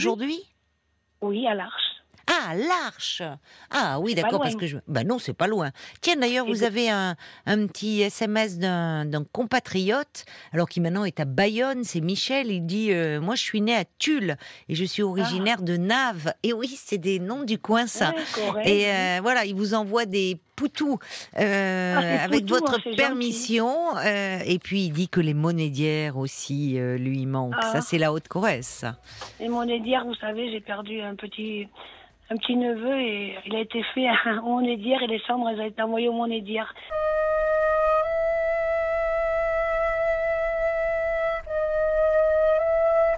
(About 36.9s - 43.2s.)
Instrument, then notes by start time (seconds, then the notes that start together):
flute
36.90 D#5
38.02 E5
41.46 D#5
42.59 E5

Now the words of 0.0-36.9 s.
aujourd'hui? Oui, à l'Arche. Ah, l'Arche Ah oui, d'accord, parce que je... Bah non, c'est pas loin. Tiens, d'ailleurs, vous avez un, un petit SMS d'un compatriote, alors qui maintenant est à Bayonne, c'est Michel, il dit euh, Moi, je suis né à Tulle, et je suis originaire de Naves.» Et oui, c'est des noms du coin, ça. Ouais. Et euh, voilà, il vous envoie des poutous euh, Ah, avec votre hein, permission. euh, et puis il dit que les d'hier aussi euh, lui manquent. Ah. Ça, c'est la Haute-Corrèze. ça. Et mon d'hier, vous savez, j'ai perdu un petit, un petit neveu et il a été fait au d'hier et les cendres, elles ont été envoyées au d'hier.